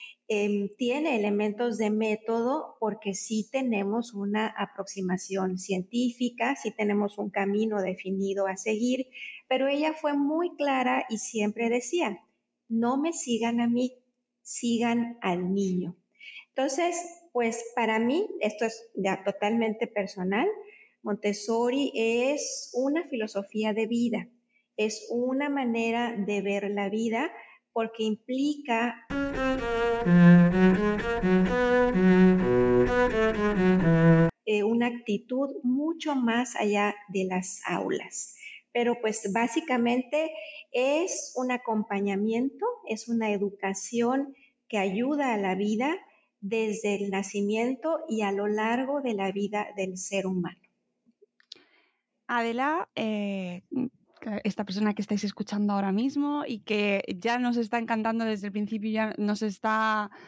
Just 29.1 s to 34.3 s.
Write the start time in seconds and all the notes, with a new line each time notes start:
29.10 C#4
29.35 C4
29.59 A#3
30.05 F3
30.51 F#3
30.75 G#3
31.00 A#3
31.22 F#3
31.49 B3
31.93 F#3
32.41 B2
32.87 B3
33.11 A3
33.35 G#3
33.56 F#3
33.82 E3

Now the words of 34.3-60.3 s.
eh, una actitud mucho más allá de las aulas. Pero pues básicamente es un acompañamiento, es una educación que ayuda a la vida desde el nacimiento y a lo largo de la vida del ser humano. Adela, eh, esta persona que estáis escuchando ahora mismo y que ya nos está encantando desde el principio, ya nos está,